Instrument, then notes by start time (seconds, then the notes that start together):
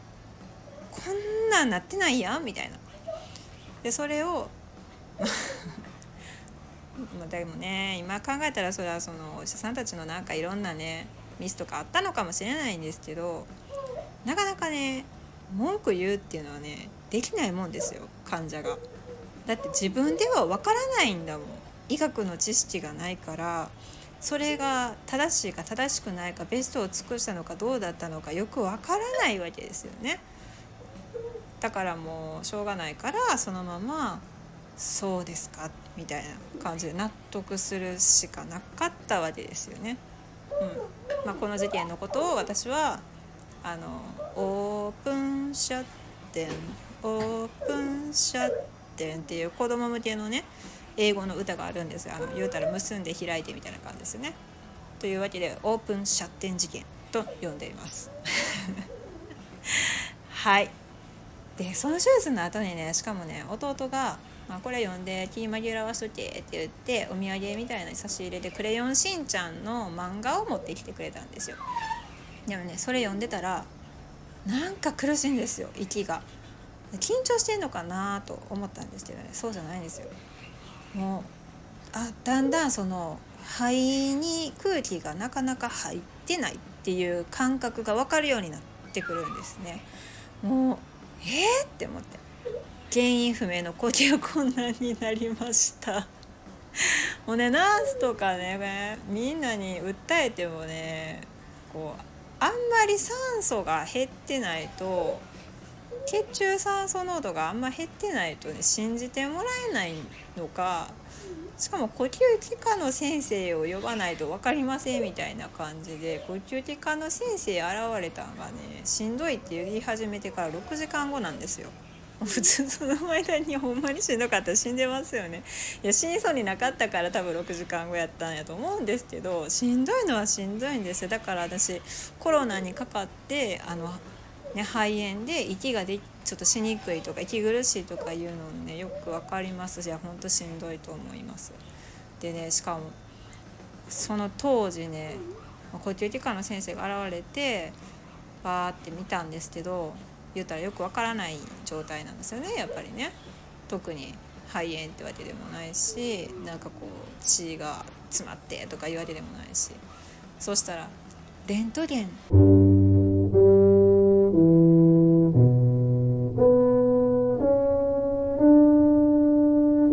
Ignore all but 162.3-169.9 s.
tuba
162.30 G2
163.32 G3
164.32 E3
165.34 B2
166.37 B3
167.39 C#4
168.38 D4